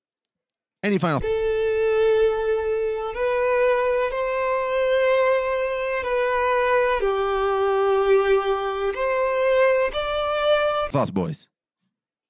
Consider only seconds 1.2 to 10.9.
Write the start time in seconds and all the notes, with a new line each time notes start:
1.22 A4
3.14 B4
4.11 C5
6.03 B4
7.00 G4
8.94 C5
9.92 D5